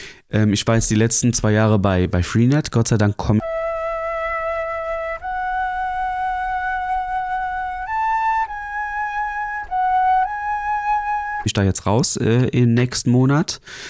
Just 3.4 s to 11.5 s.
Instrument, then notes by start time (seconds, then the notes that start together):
flute
3.40 E5
5.20 F#5
7.86 A5
8.47 G#5
9.68 F#5
10.24 G#5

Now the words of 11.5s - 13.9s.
ich da jetzt raus äh, im nächsten Monat.